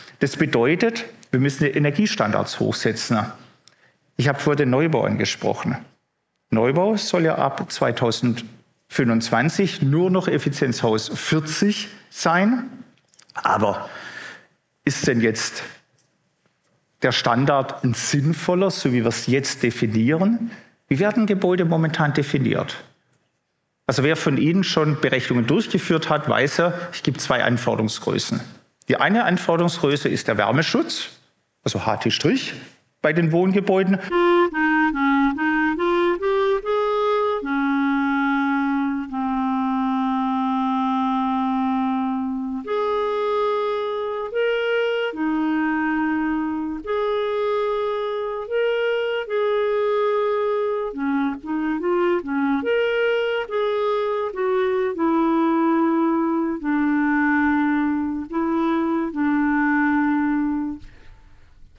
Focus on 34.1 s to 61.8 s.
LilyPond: \new Staff \with { instrumentName = "clarinet" } { \time 4/4 \tempo 4 = 72 f'8 dis'8 cis'8 dis'8 f'8 g'8 gis'4 | cis'2 c'2~ | c'2~ c'16 gis'4.~ gis'16~ | gis'16 ais'4 dis'2 gis'8.~ |
gis'4~ gis'16 ais'4 gis'4.~ gis'16~ | gis'16 cis'8 dis'8 f'8 cis'8 ais'4 gis'8.~ | gis'16 fis'8. e'2 d'4~ | d'4 e'4 d'2 | }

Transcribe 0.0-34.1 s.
Das bedeutet, wir müssen die Energiestandards hochsetzen. Ich habe vor den Neubau angesprochen. Neubau soll ja ab 2025 nur noch Effizienzhaus 40 sein. Aber ist denn jetzt der Standard ein sinnvoller, so wie wir es jetzt definieren? Wie werden Gebäude momentan definiert? Also wer von Ihnen schon Berechnungen durchgeführt hat, weiß er, es gibt zwei Anforderungsgrößen. Die eine Anforderungsgröße ist der Wärmeschutz, also HT' bei den Wohngebäuden.